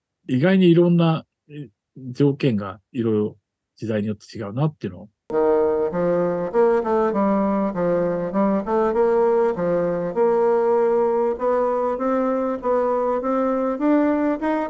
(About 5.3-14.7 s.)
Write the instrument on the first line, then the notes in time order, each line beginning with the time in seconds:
bassoon
5.30 D#3
5.91 F3
6.52 A#3
6.83 A3
7.12 G3
7.74 F3
8.32 G3
8.65 A3
8.93 A#3
9.55 F3
10.14 A#3
11.38 B3
11.97 C4
12.61 B3
13.21 C4
13.78 D4
14.40 D#4